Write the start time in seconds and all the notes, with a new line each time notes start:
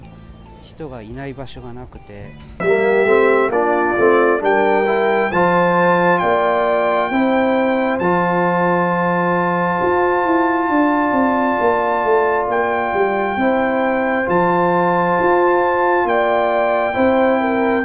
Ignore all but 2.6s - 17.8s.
2.60 G3 A#3 G4 E5
3.04 A3 C4
3.49 A#3 D4 F4 D5
3.98 A3 C4
4.39 G3 D4 A#4 G5
4.86 E4
5.31 F3 F4 C5 A5
6.18 A#3 D5 G5
7.10 C4 E4 C5
7.98 F3 F4 A5
9.82 F4
10.24 E4
10.69 D4 D5
11.12 C4
11.60 A#3
12.03 A3
12.48 A#3 G5
12.93 G3
13.36 C4 E4 C5
14.25 F3 F4 A5
15.19 F4
16.05 A#3 D5 G5
16.93 C4 E4 C5
17.40 A#4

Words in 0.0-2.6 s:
人がいない場所がなくて、